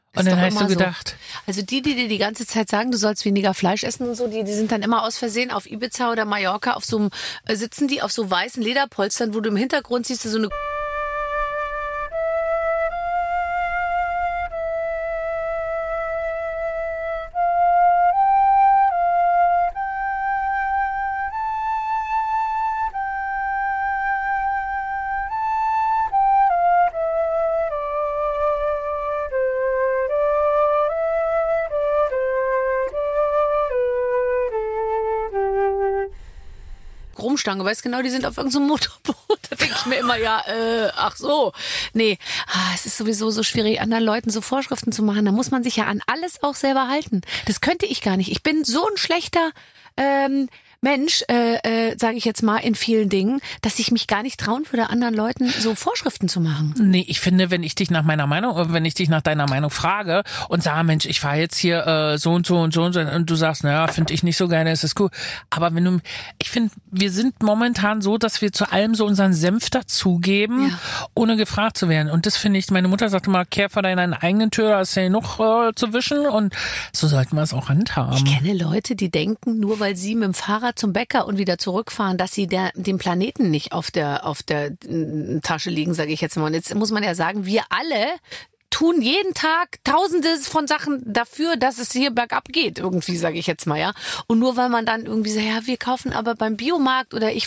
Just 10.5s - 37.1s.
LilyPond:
\new Staff \with { instrumentName = "flute" } { \time 4/4 \tempo 4 = 75 d''2 e''4 f''4~ | f''4 e''2.~ | e''8 f''4 g''4 f''4 g''8~ | g''4. a''2 g''8~ |
g''2~ g''8 a''4 g''8 | f''8 e''4 d''2 c''8~ | c''8 d''4 e''4 d''8 c''4 | d''4 b'4 a'4 g'4 | }